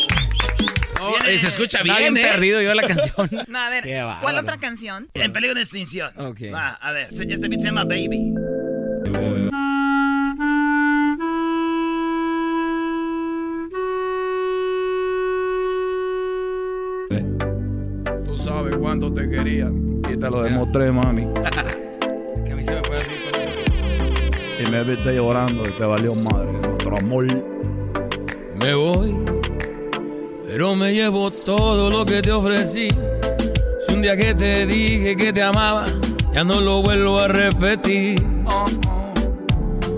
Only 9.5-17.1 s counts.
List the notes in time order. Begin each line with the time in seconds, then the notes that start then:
9.50 C#4
10.36 D4
11.16 E4
13.70 F#4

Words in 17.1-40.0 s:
Tú sabes cuánto te quería y te lo demostré, mami. Mí se me fue así. Y me viste llorando y te valió madre. Otro amor. Me voy, pero me llevo todo lo que te ofrecí. Si un día que te dije que te amaba, ya no lo vuelvo a repetir.